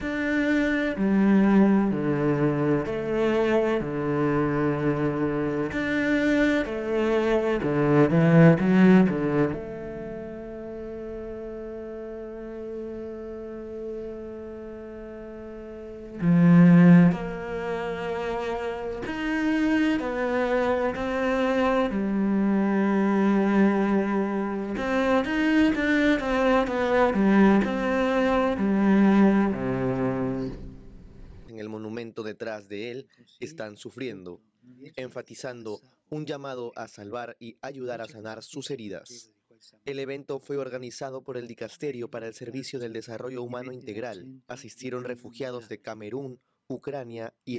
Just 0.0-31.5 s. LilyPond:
\new Staff \with { instrumentName = "cello" } { \time 4/4 \tempo 4 = 63 d'4 g4 d4 a4 | d2 d'4 a4 | d8 e8 fis8 d8 a2~ | a1~ |
a4 f4 ais2 | dis'4 b4 c'4 g4~ | g2 c'8 dis'8 d'8 c'8 | b8 g8 c'4 g4 c4 | }